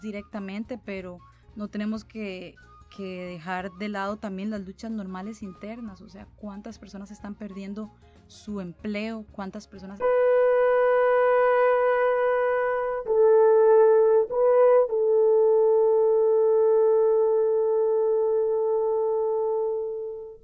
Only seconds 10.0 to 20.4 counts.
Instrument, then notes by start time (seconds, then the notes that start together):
horn
10.00 B4
13.06 A4
14.29 B4
14.89 A4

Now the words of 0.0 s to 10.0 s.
directamente, pero no tenemos que que dejar de lado también las luchas normales internas, o sea, cuántas personas están perdiendo su empleo, cuántas personas